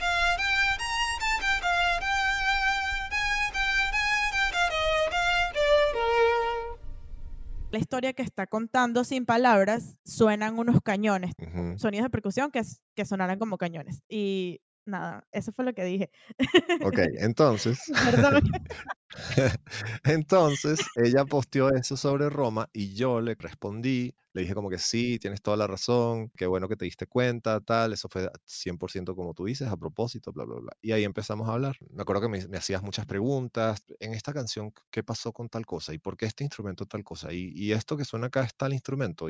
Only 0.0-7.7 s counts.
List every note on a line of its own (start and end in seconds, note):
0.00 0.38 F5
0.38 0.78 G5
0.78 1.18 A#5
1.20 1.40 A5
1.41 1.61 G5
1.62 2.00 F5
2.00 3.10 G5
3.10 3.51 G#5
3.53 3.92 G5
3.92 4.32 G#5
4.32 4.52 G5
4.52 4.69 F5
4.69 5.10 D#5
5.11 5.51 F5
5.54 5.93 D5
5.93 6.73 A#4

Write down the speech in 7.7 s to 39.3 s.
la historia que está contando sin palabras, suenan unos cañones, sonidos de percusión que, que sonaran como cañones. Y Nada, eso fue lo que dije. Ok, entonces, Perdón. entonces ella posteó eso sobre Roma y yo le respondí, le dije como que sí, tienes toda la razón, qué bueno que te diste cuenta, tal, eso fue 100% como tú dices, a propósito, bla, bla, bla. Y ahí empezamos a hablar. Me acuerdo que me, me hacías muchas preguntas, en esta canción, ¿qué pasó con tal cosa? ¿Y por qué este instrumento tal cosa? ¿Y, y esto que suena acá es tal instrumento?